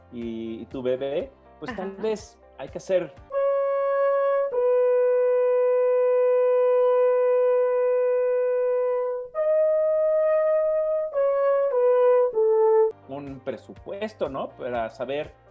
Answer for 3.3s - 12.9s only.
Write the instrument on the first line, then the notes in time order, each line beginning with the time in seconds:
horn
3.30 C#5
4.52 B4
9.34 D#5
11.12 C#5
11.71 B4
12.33 A4